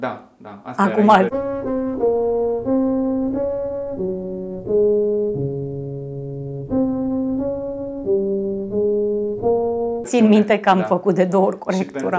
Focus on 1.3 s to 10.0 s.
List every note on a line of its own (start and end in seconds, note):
1.31 1.65 C#4
1.65 1.98 C4
1.99 2.65 A#3
2.65 3.32 C4
3.33 3.97 C#4
3.97 4.64 F#3
4.67 5.34 G#3
5.34 6.69 C#3
6.70 7.37 C4
7.38 8.04 C#4
8.04 8.70 G3
8.70 9.37 G#3
9.42 10.04 A#3